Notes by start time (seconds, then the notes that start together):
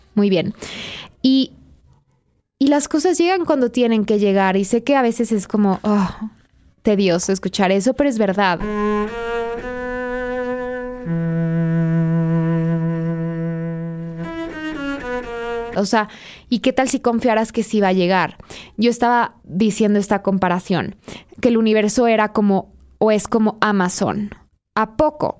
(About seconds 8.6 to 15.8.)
8.60 G#3
9.08 A#3
9.61 B3
11.05 E3
14.24 E4
14.52 D#4
14.75 C#4
15.01 B3
15.23 A#3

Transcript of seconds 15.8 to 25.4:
O sea, ¿y qué tal si confiaras que sí va a llegar? Yo estaba diciendo esta comparación, que el universo era como o es como Amazon. ¿A poco?